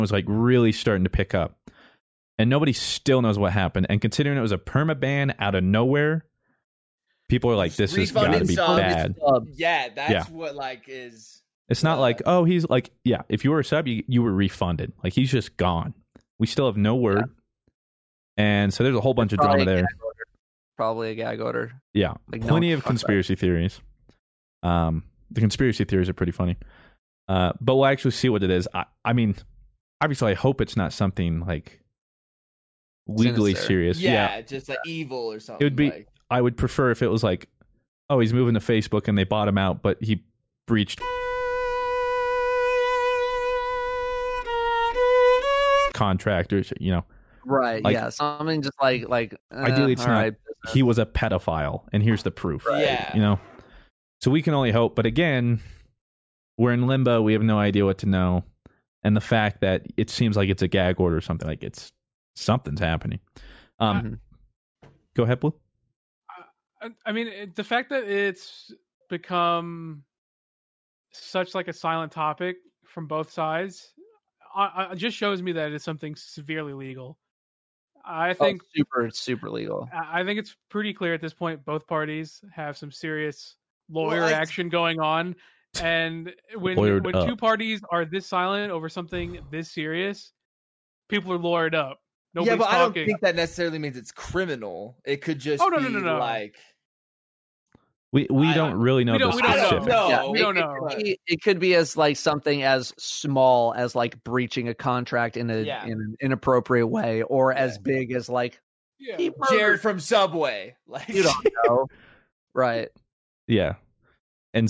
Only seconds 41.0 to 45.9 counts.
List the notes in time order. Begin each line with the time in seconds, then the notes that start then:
41.00 B4
44.45 A#4
44.94 B4
45.41 C#5